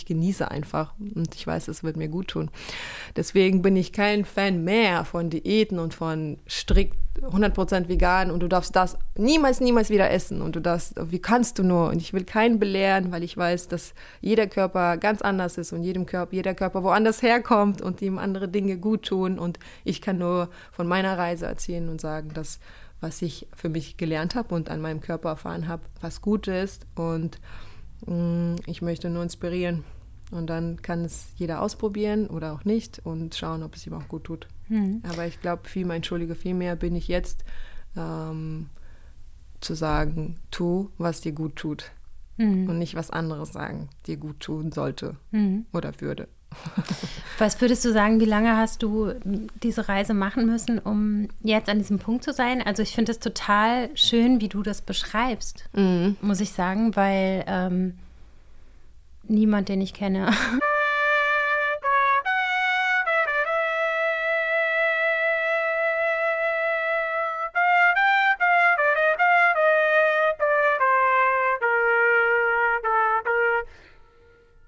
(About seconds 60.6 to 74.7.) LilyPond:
\new Staff \with { instrumentName = "trumpet" } { \time 4/4 \tempo 4 = 147 d''2. cis''4 | fis''2 e''8 d''8 e''4~ | e''1~ | e''1~ |
e''4 f''4 g''4 f''4 | d''8 dis''8 f''4 dis''2 | d''4 c''2 ais'4~ | ais'2 a'4 ais'4 | }